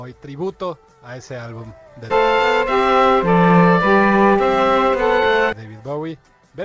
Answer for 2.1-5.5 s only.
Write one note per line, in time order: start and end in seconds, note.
2.10 2.39 A3
2.10 2.66 A4
2.10 3.80 C5
2.10 2.65 F5
2.39 2.67 B3
2.66 3.22 C4
2.66 3.23 G4
2.66 3.23 E5
3.22 3.79 F3
3.22 3.80 A4
3.22 4.39 D5
3.80 4.38 G3
3.80 4.97 G4
3.80 4.37 B4
4.38 4.93 C4
4.38 5.53 C5
4.38 4.96 E5
4.93 5.22 B3
4.93 5.53 A4
4.93 5.53 F#5
5.25 5.53 A3